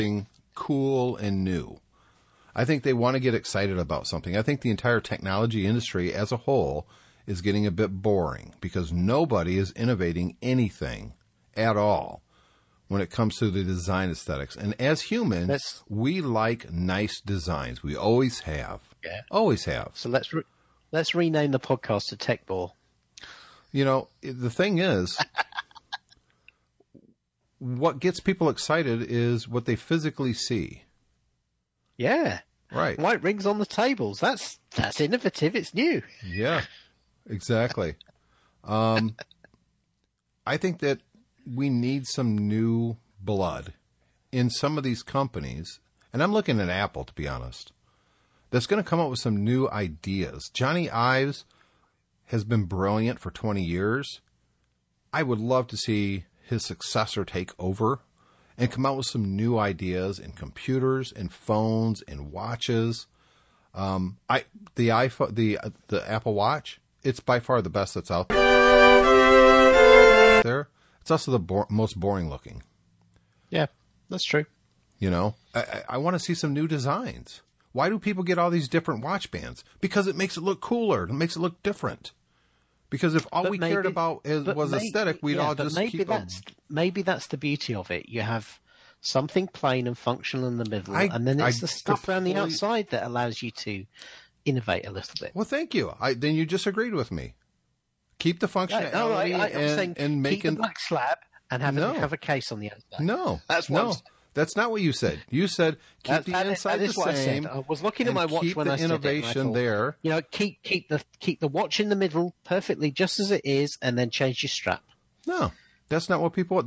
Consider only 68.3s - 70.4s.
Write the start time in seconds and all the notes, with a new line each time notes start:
68.30 B3 G4 D5 G5
69.02 C4 C5 E5
69.72 B3 A4 F5
70.07 A3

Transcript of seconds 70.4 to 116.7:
there. It's also the bo- most boring looking. Yeah, that's true. You know, I, I, I want to see some new designs. Why do people get all these different watch bands? Because it makes it look cooler. It makes it look different. Because if all But we maybe- cared about is, was maybe- aesthetic, we'd yeah, all just maybe keep that's maybe that's the beauty of it. You have something plain and functional in the middle, I- and then it's I the stuff around the outside that allows you to innovate a little bit. Well, thank you. I, then you just agreed with me. Keep the functionality all right, I, and, saying and keep making the black slab and have No. a, have a case on the outside. no. That's what no. That's not what you said. You said keep That- the that is- inside that is the what I same. said. I was looking at my watch keep when the I said it, I innovation thought, there. You know, keep keep the keep the watch in the middle perfectly just as it is, and then change your strap. No, that's not what people want.